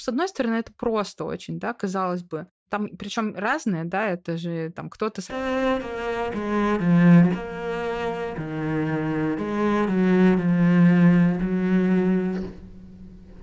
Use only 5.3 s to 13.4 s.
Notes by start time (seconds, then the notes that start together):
5.30 C4
5.81 A#3
6.34 G#3
6.79 F3
7.34 A#3
8.37 D#3
9.37 G#3
9.88 F#3
10.37 F3
11.41 F#3